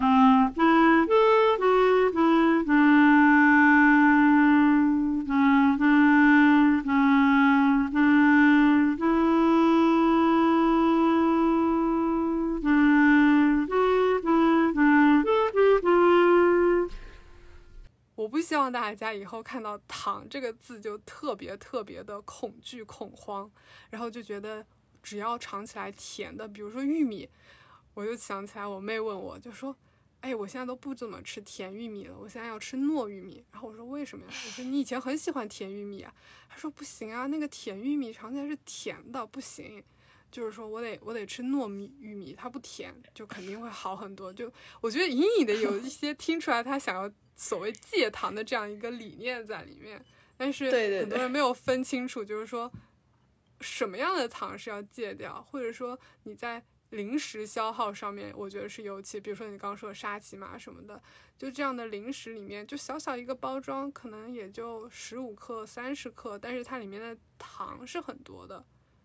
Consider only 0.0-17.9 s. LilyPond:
\new Staff \with { instrumentName = "clarinet" } { \time 4/4 \tempo 4 = 114 c'4 e'4 a'4 fis'4 | e'4 d'2.~ | d'2 cis'4 d'4~ | d'4 cis'2 d'4~ |
d'4 e'2.~ | e'1 | d'2 fis'4 e'4 | d'4 a'8 g'8 f'2 | }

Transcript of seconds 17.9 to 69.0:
我不希望大家以后看到“糖”这个字就特别特别的恐惧恐慌，然后就觉得。只要尝起来甜的，比如说玉米，我就想起来我妹问我，就说：“哎，我现在都不怎么吃甜玉米了，我现在要吃糯玉米。”然后我说：“为什么呀？”我说：“你以前很喜欢甜玉米啊。”她说：“不行啊，那个甜玉米尝起来是甜的，不行。就是说我得我得吃糯米玉米，它不甜，就肯定会好很多。”就我觉得隐隐的有一些听出来，他想要所谓戒糖的这样一个理念在里面，但是很多人没有分清楚，就是说。什么样的糖是要戒掉，或者说你在零食消耗上面，我觉得是尤其，比如说你刚刚说的沙琪玛什么的，就这样的零食里面，就小小一个包装，可能也就十五克、三十克，但是它里面的糖是很多的，